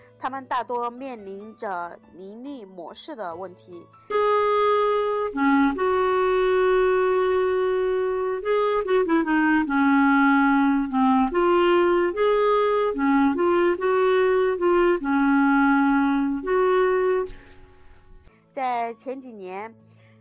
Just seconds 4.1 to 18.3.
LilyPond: \new Staff \with { instrumentName = "clarinet" } { \time 4/4 \tempo 4 = 146 gis'2. cis'4 | fis'1~ | fis'2~ fis'8 gis'4 fis'8 | e'8 dis'4 cis'2~ cis'8~ |
cis'8 c'4 f'2 gis'8~ | gis'4. cis'4 f'4 fis'8~ | fis'4. f'4 cis'4.~ | cis'2 fis'2 | }